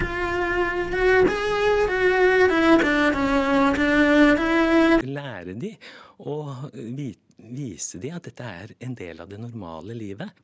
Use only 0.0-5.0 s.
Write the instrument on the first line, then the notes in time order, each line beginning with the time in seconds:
cello
0.00 F4
0.92 F#4
1.28 G#4
1.88 F#4
2.49 E4
2.82 D4
3.12 C#4
3.76 D4
4.37 E4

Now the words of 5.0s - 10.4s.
lære de og vise de at dette er en del av det normale livet.